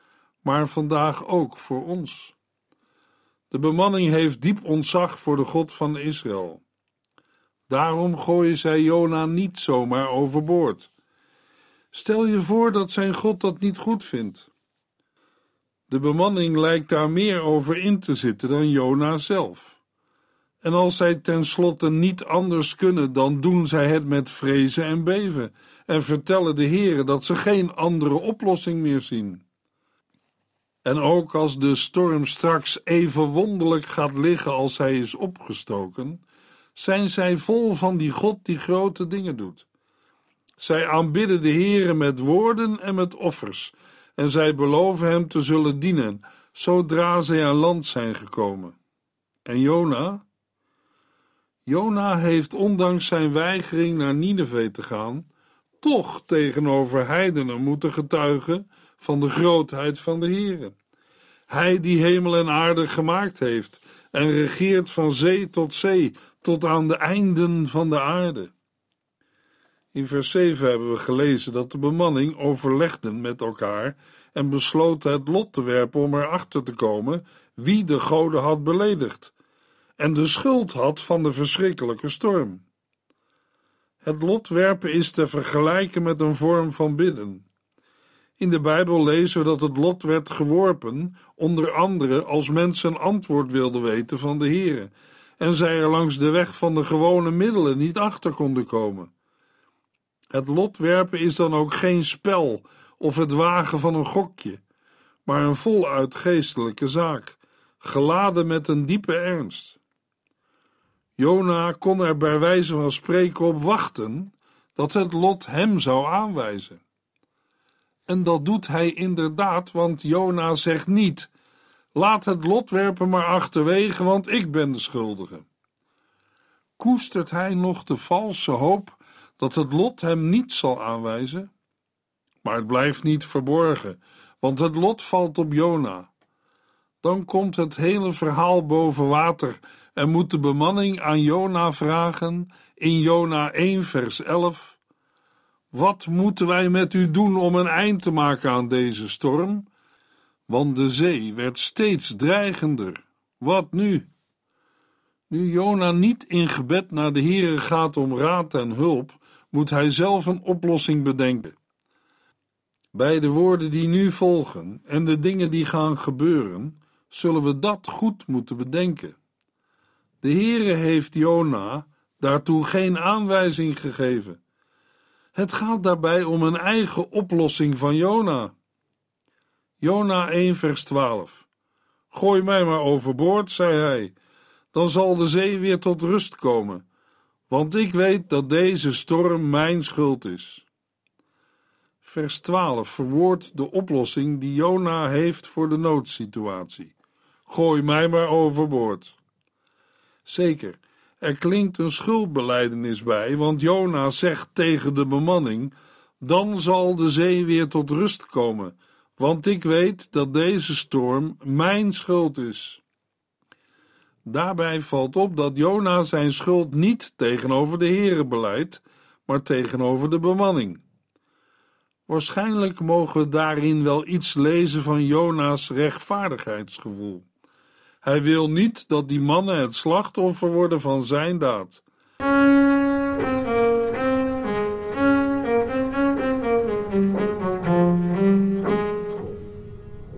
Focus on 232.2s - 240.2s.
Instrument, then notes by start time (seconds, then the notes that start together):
double bass
232.20 C#4
233.22 C4
233.45 A#3
233.96 C4
234.44 G#3
234.94 C#4
235.43 A#3
235.68 C4
235.92 C#4
236.19 C4
236.41 A#3
236.67 G#3
236.90 G3
237.18 G#3
237.40 F#3
237.65 F3
238.14 G3
238.68 G#3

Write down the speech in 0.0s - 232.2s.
maar vandaag ook voor ons. De bemanning heeft diep ontzag voor de God van Israël. Daarom gooien zij Jona niet zomaar overboord. Stel je voor dat zijn God dat niet goed vindt. De bemanning lijkt daar meer over in te zitten dan Jona zelf. En als zij tenslotte niet anders kunnen, dan doen zij het met vrezen en beven en vertellen de heren dat ze geen andere oplossing meer zien. En ook als de storm straks even wonderlijk gaat liggen als hij is opgestoken, zijn zij vol van die God die grote dingen doet. Zij aanbidden de Heere met woorden en met offers, en zij beloven hem te zullen dienen, zodra zij aan land zijn gekomen. En Jona? Jona heeft ondanks zijn weigering naar Nineveh te gaan, toch tegenover heidenen moeten getuigen van de grootheid van de Heere. Hij die hemel en aarde gemaakt heeft en regeert van zee tot zee, tot aan de einden van de aarde. In vers 7 hebben we gelezen dat de bemanning overlegden met elkaar en besloten het lot te werpen om erachter te komen wie de goden had beledigd en de schuld had van de verschrikkelijke storm. Het lot werpen is te vergelijken met een vorm van bidden. In de Bijbel lezen we dat het lot werd geworpen, onder andere als mensen een antwoord wilden weten van de Heere, en zij er langs de weg van de gewone middelen niet achter konden komen. Het lot werpen is dan ook geen spel of het wagen van een gokje, maar een voluit geestelijke zaak, geladen met een diepe ernst. Jona kon er bij wijze van spreken op wachten dat het lot hem zou aanwijzen. En dat doet hij inderdaad, want Jona zegt niet: Laat het lot werpen maar achterwege, want ik ben de schuldige. Koestert hij nog de valse hoop dat het lot hem niet zal aanwijzen? Maar het blijft niet verborgen, want het lot valt op Jona. Dan komt het hele verhaal boven water en moet de bemanning aan Jona vragen in Jona 1 vers 11: Wat moeten wij met u doen om een eind te maken aan deze storm? Want de zee werd steeds dreigender. Wat nu? Nu Jona niet in gebed naar de Heere gaat om raad en hulp, moet hij zelf een oplossing bedenken. Bij de woorden die nu volgen en de dingen die gaan gebeuren, zullen we dat goed moeten bedenken. De Heere heeft Jona daartoe geen aanwijzing gegeven. Het gaat daarbij om een eigen oplossing van Jona. Jona 1 vers 12 Gooi mij maar overboord, zei hij, dan zal de zee weer tot rust komen, want ik weet dat deze storm mijn schuld is. Vers 12 verwoordt de oplossing die Jona heeft voor de noodsituatie. Gooi mij maar overboord. Zeker, er klinkt een schuldbeleidenis bij, want Jona zegt tegen de bemanning: Dan zal de zee weer tot rust komen, want ik weet dat deze storm mijn schuld is. Daarbij valt op dat Jona zijn schuld niet tegenover de Heere beleidt, maar tegenover de bemanning. Waarschijnlijk mogen we daarin wel iets lezen van Jona's rechtvaardigheidsgevoel. Hij wil niet dat die mannen het slachtoffer worden van zijn daad.